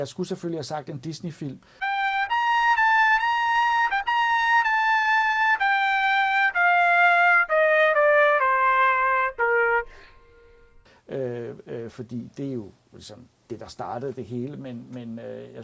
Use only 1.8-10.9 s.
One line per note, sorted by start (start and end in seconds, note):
1.80 2.27 G5
2.29 2.76 A#5
2.76 3.19 A5
3.19 3.90 A#5
3.90 4.02 G5
4.06 4.64 A#5
4.64 5.58 A5
5.59 6.54 G5
6.54 7.48 F5
7.48 7.94 D#5
7.94 8.39 D5
8.39 9.34 C5
9.38 9.86 A#4